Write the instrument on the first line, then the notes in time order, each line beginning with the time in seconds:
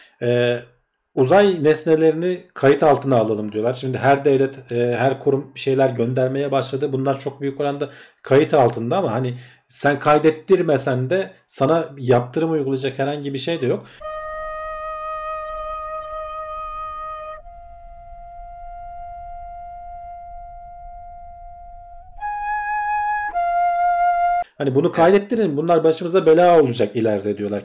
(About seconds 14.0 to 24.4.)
flute
14.00 D#5
17.38 F5
22.18 G#5
23.32 F5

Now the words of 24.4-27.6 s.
Hani bunu kaydettirin. Bunlar başımıza bela olacak ileride diyorlar.